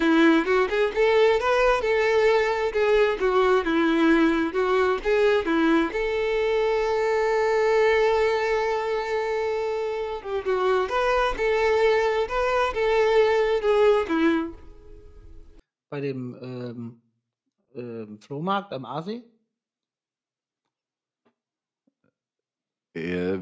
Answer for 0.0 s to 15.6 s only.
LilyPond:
\new Staff \with { instrumentName = "violin" } { \time 4/4 \tempo 4 = 132 e'4 fis'8 gis'8 a'4 b'4 | a'2 gis'4 fis'4 | e'2 fis'4 gis'4 | e'4 a'2.~ |
a'1~ | a'2~ a'8 g'8 fis'4 | b'4 a'2 b'4 | a'2 gis'4 e'4 | }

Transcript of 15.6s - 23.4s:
bei dem ähm, ähm, Flohmarkt am Aasee? Äh,